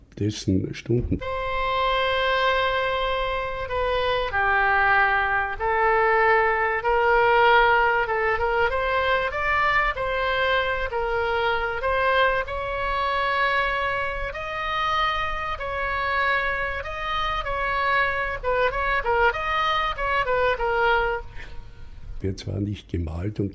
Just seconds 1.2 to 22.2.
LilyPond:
\new Staff \with { instrumentName = "oboe" } { \time 4/4 \tempo 4 = 96 c''1 | b'4 g'2 a'4~ | a'4 ais'2 a'8 ais'8 | c''4 d''4 c''4. ais'8~ |
ais'4 c''4 cis''2~ | cis''4 dis''2 cis''4~ | cis''4 dis''4 cis''4. b'8 | cis''8 ais'8 dis''4 cis''8 b'8 ais'4 | }